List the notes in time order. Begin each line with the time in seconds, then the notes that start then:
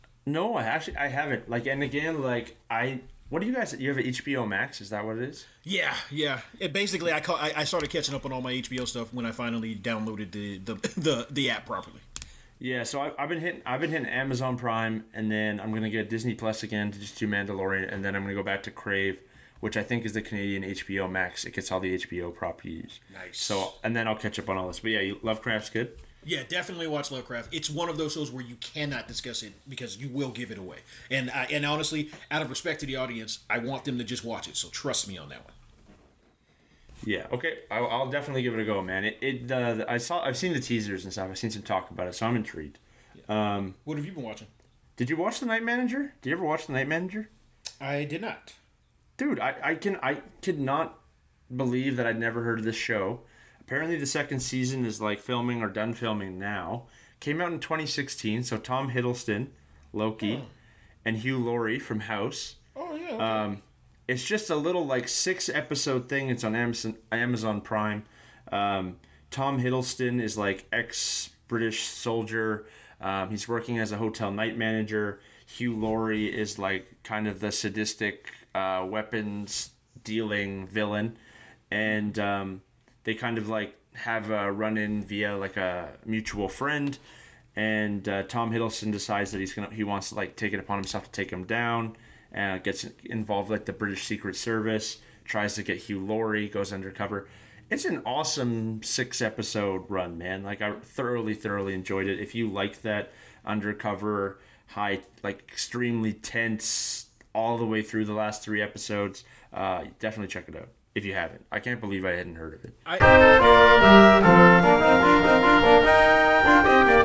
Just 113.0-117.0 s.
113.00 C4 D#4 G4 C5
113.19 A4
113.37 A#3 F4 A#4 D5
113.81 G3 G4 E5
114.21 F3 C4 A4 F5
114.62 A#3 D4 A#4
114.79 C4 D#4
115.01 D4 F4
115.23 C4 D#4
115.42 D4 F4
115.62 A#3 D4
115.83 D#4 G5
116.44 D4 F4
116.64 C4 G4 D#5
116.85 A#3 D5